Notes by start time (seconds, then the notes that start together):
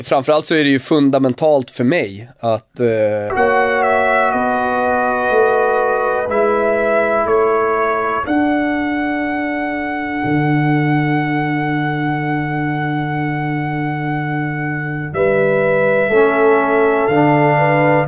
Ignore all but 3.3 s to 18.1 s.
3.30 A#3 F#4 C#5 F#5
3.82 E5
4.31 B3 B4 D#5
5.30 A3
6.28 G#3 E4 E5
7.24 A3 A4 C#5
8.23 D4 F#5
10.24 D3
15.12 G3 B4 E5
16.08 A3 C#4 A4
17.07 D3 D4 F5
17.58 B4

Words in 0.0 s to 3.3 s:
Framförallt så är det ju fundamentalt för mig att eh,